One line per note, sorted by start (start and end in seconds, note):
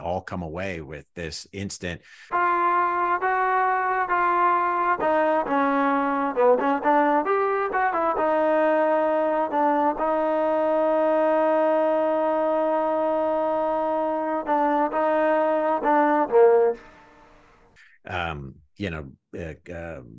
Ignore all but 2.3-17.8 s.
2.31 3.21 F4
3.21 4.08 F#4
4.08 4.98 F4
5.01 5.46 D#4
5.46 6.35 C#4
6.35 6.58 B3
6.59 6.82 C#4
6.83 7.25 D4
7.25 7.70 G4
7.72 7.93 F#4
7.93 8.15 E4
8.17 9.50 D#4
9.50 9.95 D4
9.98 14.46 D#4
14.46 14.91 D4
14.92 15.82 D#4
15.83 16.28 D4
16.29 16.74 A#3